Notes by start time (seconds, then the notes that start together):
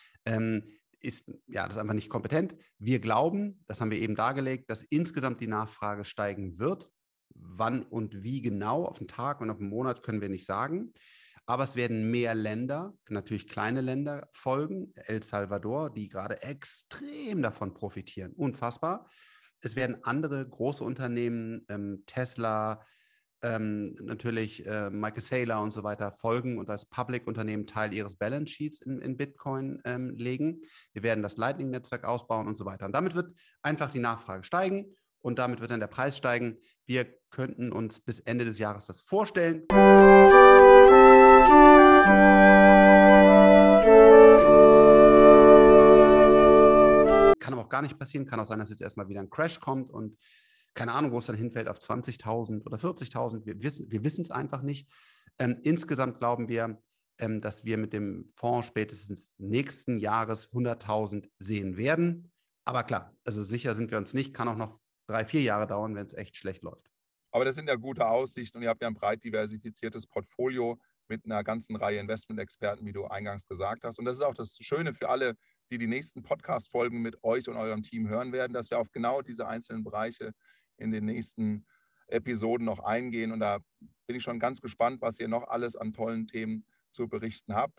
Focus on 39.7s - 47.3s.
39.70 G3 G4 B4 G5
40.01 C5
40.29 B3 D5
40.59 B4
40.88 C4 E5 A5
41.45 D4 F#4 D5
41.77 G5
42.04 G3 D4 B4
43.25 E5
43.82 A3 C#4 A4
44.10 D5
44.41 D3 A3 F#4
47.04 G4 E5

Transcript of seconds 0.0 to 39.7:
ähm, ist ja das ist einfach nicht kompetent. Wir glauben, das haben wir eben dargelegt, dass insgesamt die Nachfrage steigen wird. Wann und wie genau auf den Tag und auf den Monat können wir nicht sagen. Aber es werden mehr Länder, natürlich kleine Länder folgen. El Salvador, die gerade extrem davon profitieren. Unfassbar. Es werden andere große Unternehmen, ähm, Tesla, ähm, natürlich äh, Michael Saylor und so weiter folgen und als Public-Unternehmen Teil ihres Balance Sheets in, in Bitcoin ähm, legen. Wir werden das Lightning-Netzwerk ausbauen und so weiter. Und damit wird einfach die Nachfrage steigen und damit wird dann der Preis steigen. Wir könnten uns bis Ende des Jahres das vorstellen.